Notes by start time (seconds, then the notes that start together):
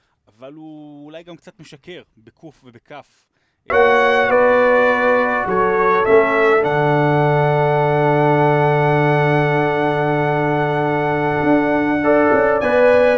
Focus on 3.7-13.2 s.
3.70 A#3 F#4 C#5 F#5
4.28 B3 B4 D5
5.46 F#3 A4 C#5
6.04 A3 C#4 E5
6.61 D3 D4 F#5
11.42 D4
12.03 A4 D5
12.32 C#4
12.60 B3 B4 G#5